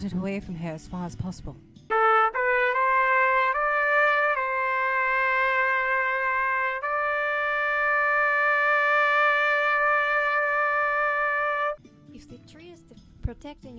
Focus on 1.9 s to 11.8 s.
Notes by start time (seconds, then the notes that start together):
1.90 A4
2.34 B4
2.74 C5
3.53 D5
4.35 C5
6.81 D5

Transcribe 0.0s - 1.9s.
it away from here as far as possible.